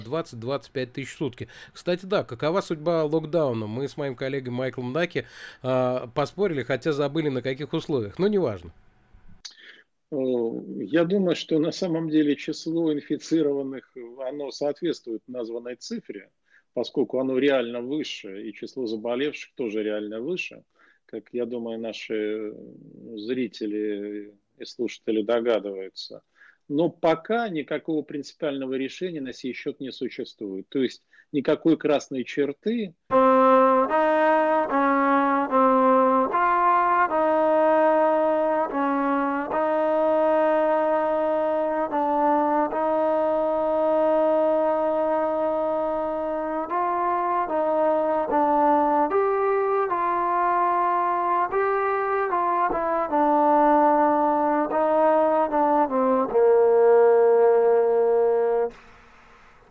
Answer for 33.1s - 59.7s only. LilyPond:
\new Staff \with { instrumentName = "trombone" } { \time 4/4 \tempo 4 = 75 c'4 dis'4 cis'4 c'4 | f'4 dis'2 cis'4 | dis'2. d'4 | dis'1~ |
dis'4 f'4 dis'4 d'4 | g'4 f'2 g'4 | f'8 e'8 d'2 dis'4 | d'8 c'8 ais2. | }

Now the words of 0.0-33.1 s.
20-25 тысяч в сутки? Кстати, да, какова судьба локдауна? Мы с моим коллегой Майклом Даки э, поспорили, хотя забыли на каких условиях, но неважно. Я думаю, что на самом деле число инфицированных, оно соответствует названной цифре поскольку оно реально выше, и число заболевших тоже реально выше, как, я думаю, наши зрители и слушатели догадываются. Но пока никакого принципиального решения на сей счет не существует. То есть никакой красной черты